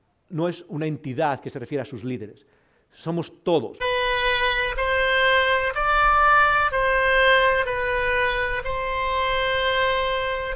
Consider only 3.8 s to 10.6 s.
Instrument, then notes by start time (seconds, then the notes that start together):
oboe
3.80 B4
4.76 C5
5.74 D5
6.71 C5
7.65 B4
8.64 C5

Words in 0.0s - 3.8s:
no es una entidad que se refiere a sus líderes. Somos todos.